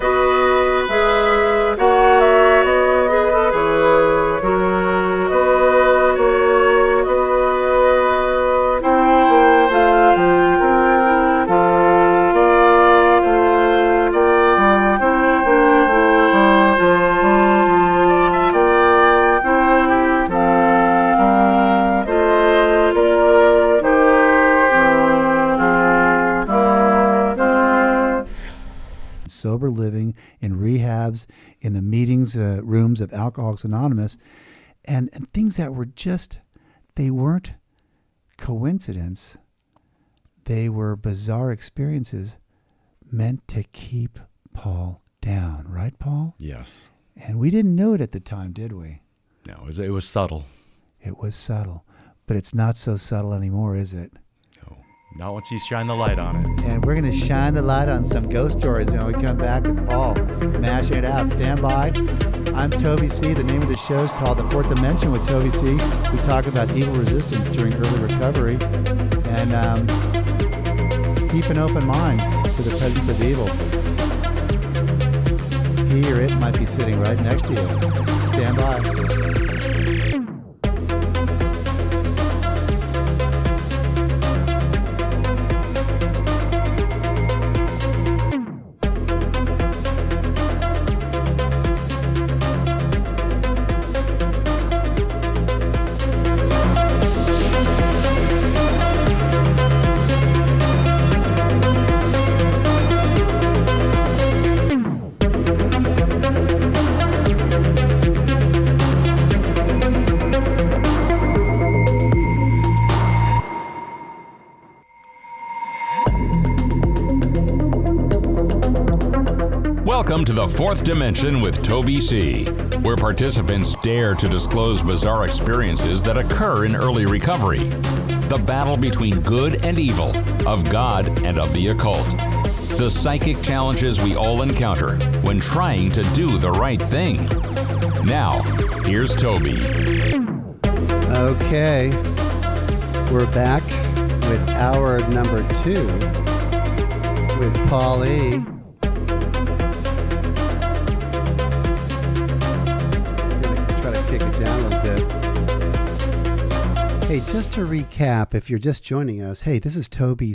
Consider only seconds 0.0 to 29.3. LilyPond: <<
  \new Staff \with { instrumentName = "flute" } { \time 4/4 \tempo 4 = 68 dis''4 e''4 fis''8 e''8 dis''4 | cis''2 dis''4 cis''4 | dis''2 g''4 f''8 g''8~ | g''4 f''2. |
g''2. a''4~ | a''4 g''2 f''4~ | f''4 dis''4 d''4 c''4~ | c''4 gis'4 ais'4 c''4 | }
  \new Staff \with { instrumentName = "oboe" } { \time 4/4 b'2 cis''4. b'8~ | b'4 ais'4 b'4 cis''4 | b'2 c''2 | ais'4 a'4 d''4 c''4 |
d''4 c''2.~ | c''8 d''16 e''16 d''4 c''8 g'8 a'4 | ais'4 c''4 ais'4 g'4~ | g'4 f'4 e'4 f'4 | }
  \new Staff \with { instrumentName = "clarinet" } { \time 4/4 fis'4 gis'4 fis'4. gis'16 a'16 | gis'4 fis'2.~ | fis'2 e'4 f'4~ | f'8 e'8 f'2.~ |
f'4 e'8 d'8 e'4 f'4~ | f'2 e'4 c'4~ | c'4 f'2 dis'4 | c'2 ais4 c'4 | }
  \new Staff \with { instrumentName = "bassoon" } { \time 4/4 b4 gis4 ais4 b4 | e4 fis4 b4 ais4 | b2 c'8 ais8 a8 f8 | c'4 f4 ais4 a4 |
ais8 g8 c'8 ais8 a8 g8 f8 g8 | f4 ais4 c'4 f4 | g4 a4 ais4 dis4 | e4 f4 g4 gis4 | }
>>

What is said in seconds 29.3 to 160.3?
sober living, in rehabs, in the meetings uh, rooms of Alcoholics Anonymous, and, and things that were just, they weren't coincidence. They were bizarre experiences meant to keep Paul down, right, Paul? Yes. And we didn't know it at the time, did we? No, it was, it was subtle. It was subtle, but it's not so subtle anymore, is it? No, not once you shine the light on it. And we're going to shine the light on some ghost stories when we come back with Paul, mashing it out. Stand by. I'm Toby C. The name of the show is called The Fourth Dimension with Toby C. We talk about evil resistance during early recovery and um, keep an open mind to the presence of evil. He or it might be sitting right next to you. Stand by. Welcome to the fourth dimension with Toby C., where participants dare to disclose bizarre experiences that occur in early recovery. The battle between good and evil, of God and of the occult. The psychic challenges we all encounter when trying to do the right thing. Now, here's Toby. Okay, we're back with hour number two with Paul Hey, just to recap, if you're just joining us, hey, this is Toby